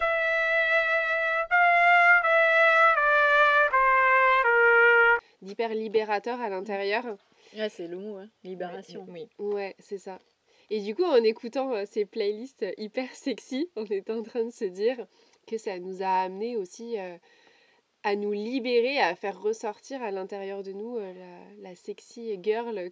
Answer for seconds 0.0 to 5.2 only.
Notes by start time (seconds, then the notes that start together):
0.00 E5
1.50 F5
2.22 E5
2.95 D5
3.71 C5
4.43 A#4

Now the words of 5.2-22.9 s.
d'hyper libérateur à l'intérieur. Ouais, c'est le mot, hein. libération. Oui. Ouais, c'est ça. Et du coup, en écoutant ces playlists hyper sexy, on était en train de se dire que ça nous a amené aussi à nous libérer, à faire ressortir à l'intérieur de nous euh, la, la sexy girl